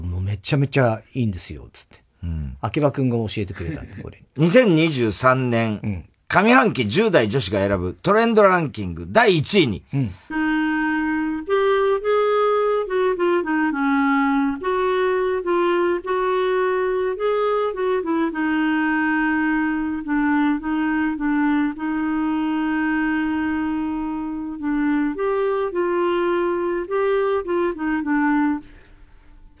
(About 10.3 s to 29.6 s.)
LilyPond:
\new Staff \with { instrumentName = "clarinet" } { \time 4/4 \tempo 4 = 105 dis'2 g'4 gis'4~ | gis'8 fis'8 f'8 dis'8 cis'4. fis'8~ | fis'4 f'4 fis'2 | gis'4 fis'8 e'8 dis'2~ |
dis'4 d'4 dis'4 d'4 | dis'1~ | dis'4 d'4 g'4 f'4~ | f'4 g'4 f'8 dis'8 d'4 | }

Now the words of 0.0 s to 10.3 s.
もうめちゃめちゃいいんですよ、つって。うん。秋葉くんが教えてくれたんで、これ。2023年、うん、上半期10代女子が選ぶトレンドランキング第1位に、うん